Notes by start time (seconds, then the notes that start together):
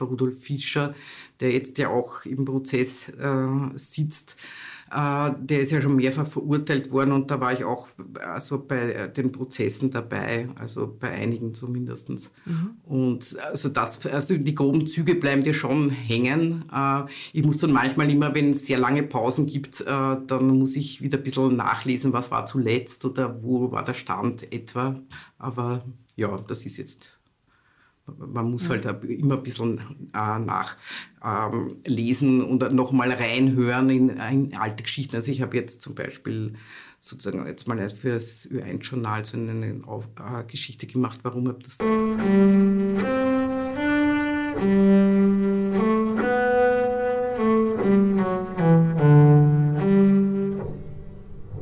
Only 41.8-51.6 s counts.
41.80 A3
42.21 G3
43.02 C4
43.76 D4
44.59 G3
45.78 A3
46.21 B3
47.38 A3
47.81 G3
48.19 F#3
48.59 E3
48.99 D3
49.79 G3